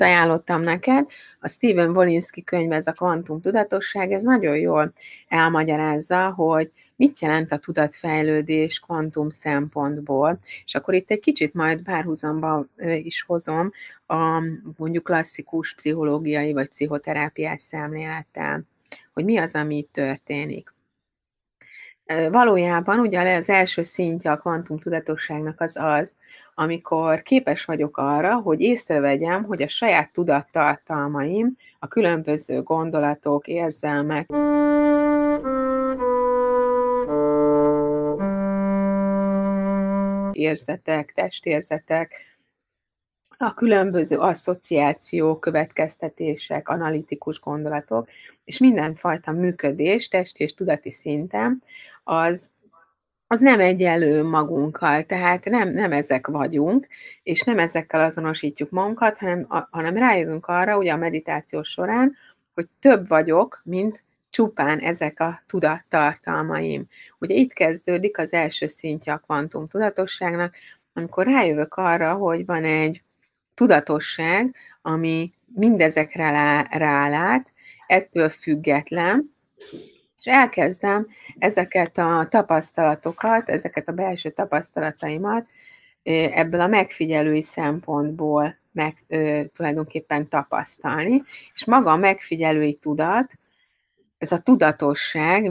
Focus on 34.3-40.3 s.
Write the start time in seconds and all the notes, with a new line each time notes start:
34.30 D4
35.42 C4
35.97 B3
37.06 D3
38.17 G3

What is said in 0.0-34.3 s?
ajánlottam neked, a Steven Wolinski könyv, ez a kvantum tudatosság, ez nagyon jól elmagyarázza, hogy mit jelent a tudatfejlődés kvantum szempontból, és akkor itt egy kicsit majd párhuzamba is hozom a mondjuk klasszikus pszichológiai vagy pszichoterápiás szemlélettel, hogy mi az, ami itt történik. Valójában ugye az első szintje a kvantum tudatosságnak az az, amikor képes vagyok arra, hogy észrevegyem, hogy a saját tudattartalmaim, a különböző gondolatok, érzelmek,